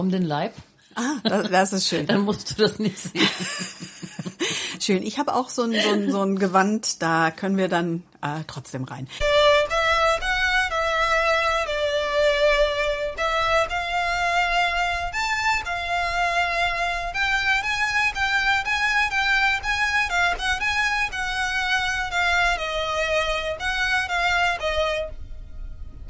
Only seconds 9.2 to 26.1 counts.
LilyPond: \new Staff \with { instrumentName = "violin" } { \time 4/4 \tempo 4 = 121 d''4 e''4 fis''4 e''4~ | e''4 d''2. | e''4 f''2. | a''4 f''2. |
g''4 gis''4 g''4 gis''4 | g''4 gis''4 f''8 fis''8 gis''4 | fis''2 f''4 dis''4~ | dis''4 fis''4 f''4 dis''4 | }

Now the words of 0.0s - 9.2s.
um den Leib. Ah, das, das ist schön. Dann musst du das nicht sehen. Schön. Ich habe auch so ein, so, ein, so ein Gewand, da können wir dann äh, trotzdem rein.